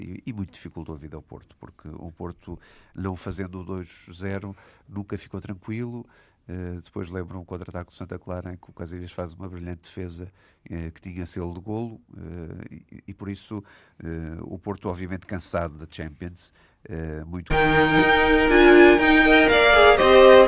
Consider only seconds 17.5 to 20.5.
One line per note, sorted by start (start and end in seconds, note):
17.50 17.98 D#3
17.50 18.47 D#4
17.50 19.23 A#4
17.50 18.50 G5
18.00 18.49 D#4
18.49 18.97 D4
18.49 18.99 F4
18.49 18.99 G#5
18.97 19.47 D#4
18.97 19.25 D#4
18.97 19.48 G5
19.24 19.73 A#4
19.24 19.49 D#5
19.48 19.99 A#3
19.48 19.97 D5
19.48 19.96 F5
19.73 19.97 G#4
19.96 20.48 C4
19.96 20.46 G4
19.96 20.46 C5
19.96 20.46 D#5